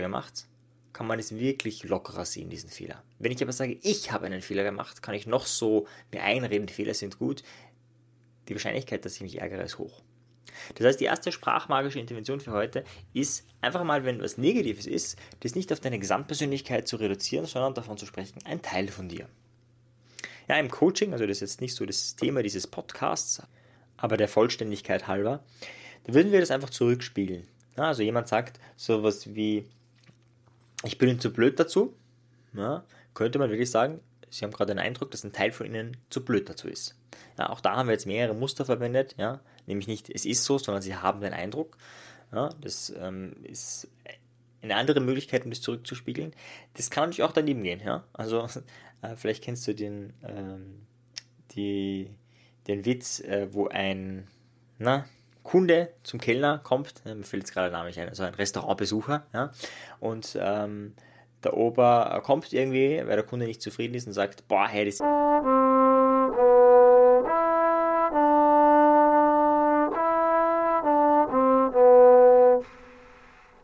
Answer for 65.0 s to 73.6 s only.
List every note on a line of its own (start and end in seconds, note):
65.00 65.42 D4
65.42 66.31 C4
66.34 67.24 B3
67.26 68.12 E4
68.12 69.91 D4
69.95 70.83 E4
70.83 71.28 D4
71.30 71.71 C4
71.71 72.60 B3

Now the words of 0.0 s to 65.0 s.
gemacht, kann man es wirklich lockerer sehen, diesen Fehler. Wenn ich aber sage, ich habe einen Fehler gemacht, kann ich noch so mir einreden, die Fehler sind gut. Die Wahrscheinlichkeit, dass ich mich ärgere, ist hoch. Das heißt, die erste sprachmagische Intervention für heute ist einfach mal, wenn was Negatives ist, das nicht auf deine Gesamtpersönlichkeit zu reduzieren, sondern davon zu sprechen, ein Teil von dir. Ja, im Coaching, also das ist jetzt nicht so das Thema dieses Podcasts, aber der Vollständigkeit halber, da würden wir das einfach zurückspiegeln. Ja, also jemand sagt sowas wie, ich bin zu blöd dazu, ja, könnte man wirklich sagen, Sie haben gerade den Eindruck, dass ein Teil von Ihnen zu blöd dazu ist. Ja, auch da haben wir jetzt mehrere Muster verwendet, ja, nämlich nicht es ist so, sondern Sie haben den Eindruck. Ja, das ähm, ist eine andere Möglichkeit, um das zurückzuspiegeln. Das kann natürlich auch daneben gehen. Ja? Also äh, vielleicht kennst du den, ähm, die, den Witz, äh, wo ein, na, Kunde zum Kellner kommt, mir fällt jetzt gerade der Name nicht ein, also ein Restaurantbesucher, ja, und ähm, der Ober kommt irgendwie, weil der Kunde nicht zufrieden ist und sagt, boah, hey, das